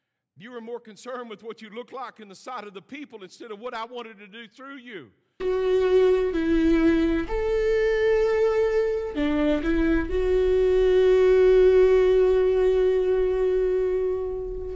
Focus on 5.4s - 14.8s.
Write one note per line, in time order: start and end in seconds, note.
5.40 6.33 F#4
6.33 7.27 E4
7.27 9.15 A4
9.15 9.62 D4
9.62 10.09 E4
10.09 14.75 F#4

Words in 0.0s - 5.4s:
You were more concerned with what you look like in the sight of the people instead of what I wanted to do through you.